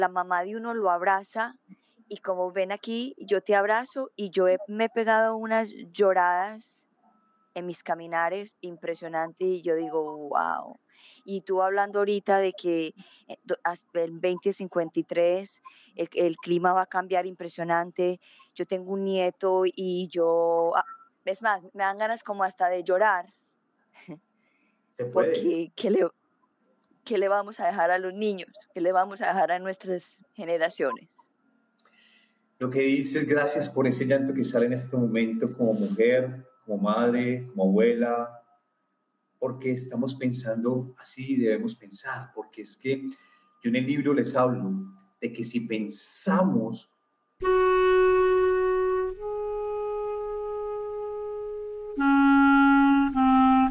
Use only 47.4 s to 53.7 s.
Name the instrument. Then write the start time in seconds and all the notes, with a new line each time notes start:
clarinet
47.42 F#4
49.13 G#4
51.97 C#4
53.12 C4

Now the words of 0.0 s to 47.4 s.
la mamá de uno lo abraza y como ven aquí, yo te abrazo y yo me he pegado unas lloradas en mis caminares impresionante y yo digo, wow. Y tú hablando ahorita de que eh, hasta el 2053 el, el clima va a cambiar impresionante. Yo tengo un nieto y yo, ah, es más, me dan ganas como hasta de llorar. Se puede. Porque, ¿qué le, ¿qué le vamos a dejar a los niños? ¿Qué le vamos a dejar a nuestras generaciones? Lo que dices, gracias por ese llanto que sale en este momento como mujer, como madre, como abuela, porque estamos pensando así, debemos pensar, porque es que yo en el libro les hablo de que si pensamos